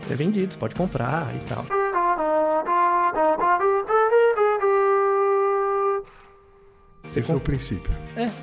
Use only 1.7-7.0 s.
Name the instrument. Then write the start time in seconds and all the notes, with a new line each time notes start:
trombone
1.70 G4
1.93 F4
2.17 D#4
2.66 F4
3.14 D#4
3.40 F4
3.59 G4
3.88 A4
4.10 A#4
4.36 G#4
4.60 G4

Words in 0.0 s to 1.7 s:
É vendido, você pode comprar e tal.